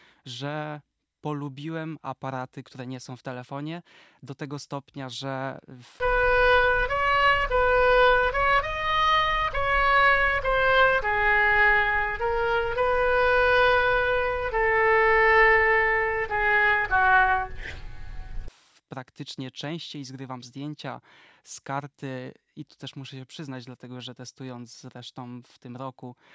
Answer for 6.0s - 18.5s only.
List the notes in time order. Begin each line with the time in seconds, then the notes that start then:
6.00 B4
6.89 C#5
7.50 B4
8.33 C#5
8.62 D#5
9.53 C#5
10.43 C5
11.02 G#4
12.19 A#4
12.76 B4
14.52 A4
16.29 G#4
16.90 F#4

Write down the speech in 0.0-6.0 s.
że polubiłem aparaty, które nie są w telefonie do tego stopnia, że